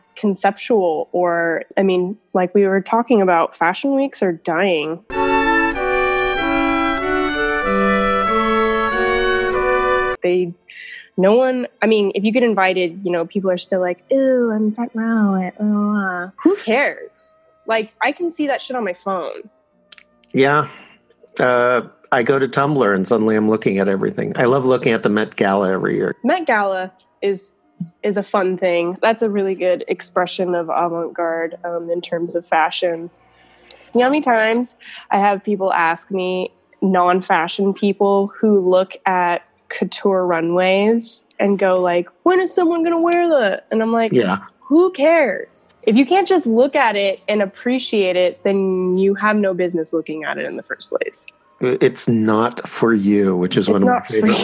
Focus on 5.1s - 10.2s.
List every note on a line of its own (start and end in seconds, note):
5.10 5.73 C#4
5.10 5.41 F#4
5.10 5.75 A4
5.10 5.74 A5
5.41 5.73 E4
5.73 6.36 B3
5.73 6.37 F#4
5.73 6.36 D5
5.73 7.00 G5
6.36 7.01 C#4
6.36 6.96 E4
6.36 7.31 E5
6.96 7.63 D4
6.96 7.28 F#4
6.96 7.64 F#5
7.32 7.61 A4
7.32 8.25 D5
7.61 8.26 G3
7.61 8.24 B4
7.61 8.90 E5
8.25 8.90 A3
8.25 8.92 A4
8.25 9.51 C#5
8.90 9.53 A#3
8.90 10.15 F#4
8.90 9.53 F#5
9.51 10.15 B3
9.51 10.14 B4
9.51 10.15 D5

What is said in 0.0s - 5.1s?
conceptual, or I mean, like we were talking about, fashion weeks are dying.